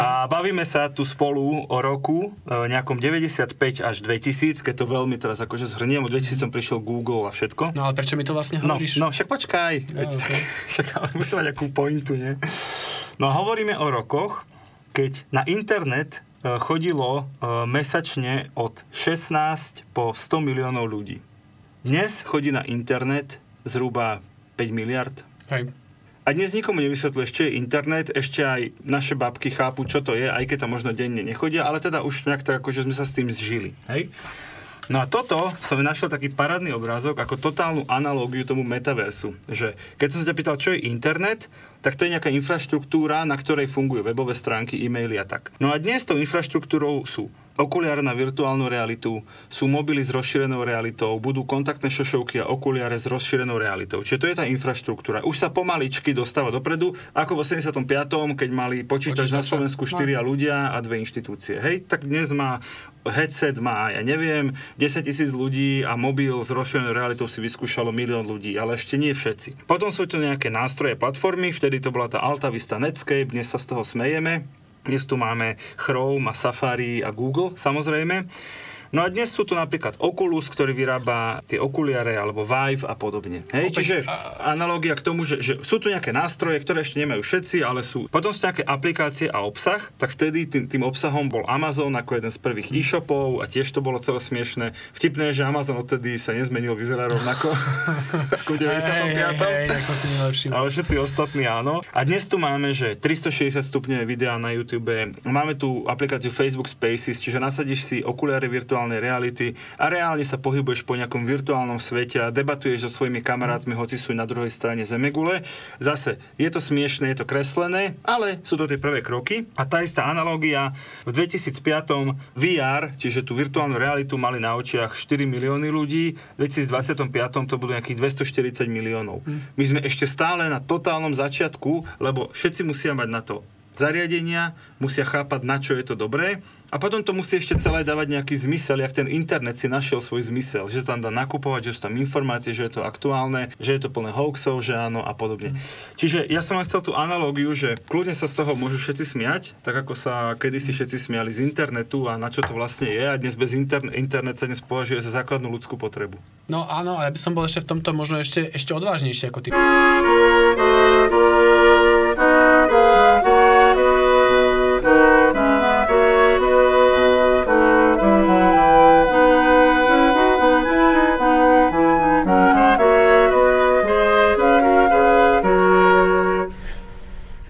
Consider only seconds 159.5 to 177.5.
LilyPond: <<
  \new Staff \with { instrumentName = "flute" } { \time 4/4 \tempo 4 = 113 cis''2 dis''4 d''4~ | d''4 dis''4 f''4 fis''4 | dis''2 b'4 e''4~ | e''4 dis''2 b'4 |
e''8 fis''8 g''4 fis''2~ | fis''4 gis''4 fis''4 gis''4 | fis''4 e''4 dis''2 | f''2 cis''2 | }
  \new Staff \with { instrumentName = "oboe" } { \time 4/4 gis'4 ais'4 c''4 ais'4~ | ais'4 fis'4 b'4 cis''4 | b'2 fis'4 b'4 | cis''4 b'2 fis'4 |
b'1~ | b'1 | ais'8 c''8 cis''4 b'4 c''4 | b'8 ais'8 b'4 ais'2 | }
  \new Staff \with { instrumentName = "clarinet" } { \time 4/4 f'2 fis'4 f'4~ | f'4 dis'4 gis'4 fis'4~ | fis'2 dis'4 cis'8 b8 | fis'2. dis'4 |
e'2 dis'4. e'8 | fis'8 dis'8 e'4 dis'4 e'8 dis'8 | cis'4 fis'2 gis'4~ | gis'8 fis'8 gis'4 fis'2 | }
  \new Staff \with { instrumentName = "bassoon" } { \time 4/4 cis'4 ais4 a4 ais4~ | ais4 b4 ais8 gis8 ais4 | b4 b,4 dis4 gis4 | ais4 b4 b,4 a4 |
g8 fis8 e4 b4. cis'8 | dis'8 b8 e'8 dis'8 b4 e4 | fis8 gis8 ais4 b4 gis4 | cis'4 cis4 fis2 | }
>>